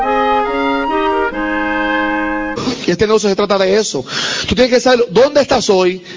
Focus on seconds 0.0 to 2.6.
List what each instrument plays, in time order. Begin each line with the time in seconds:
0.00 bassoon C4, clarinet G#4, oboe D#5, flute G#5
0.43 bassoon C#4, oboe F5, flute A#5
0.87 bassoon D#4, clarinet G4, oboe D#5
1.11 oboe A#4
1.30 bassoon G#3, clarinet D#4, oboe C5, flute G#5